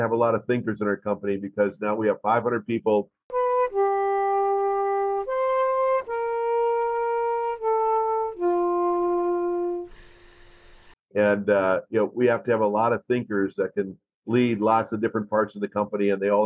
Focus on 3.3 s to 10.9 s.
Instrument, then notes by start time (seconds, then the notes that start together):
saxophone
3.30 B4
3.69 G4
5.26 C5
6.07 A#4
7.58 A4
8.34 F4